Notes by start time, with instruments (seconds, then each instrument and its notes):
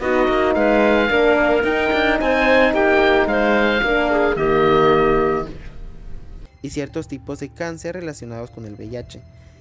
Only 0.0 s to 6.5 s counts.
0.00 cello B3, horn D#4, clarinet F#4, oboe D#5
0.27 cello A#3
0.54 cello G#3, clarinet B4, oboe F5
1.08 cello A#3, horn D4, clarinet A#4
1.63 cello D#4, horn D#4, oboe G5
1.92 cello D4
2.19 cello C4, clarinet C5, oboe G#5
2.73 cello A#3, clarinet G4, oboe G5
3.26 cello G#3, clarinet C5, oboe F5
3.82 cello A#3, horn D4, clarinet A#4
4.10 clarinet G#4
4.36 cello D#3, horn A#3, clarinet G4, oboe D#5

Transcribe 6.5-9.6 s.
y ciertos tipos de cáncer relacionados con el VIH.